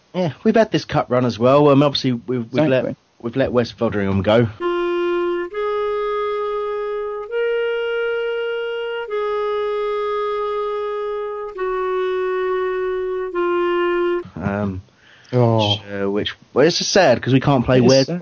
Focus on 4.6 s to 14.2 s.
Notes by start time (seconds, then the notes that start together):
4.60 F4
5.50 G#4
7.29 A#4
9.08 G#4
11.55 F#4
13.32 F4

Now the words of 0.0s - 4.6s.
Yeah, we've had this cup run as well. Um, obviously we've, we've let we've let Wes Foderingham go.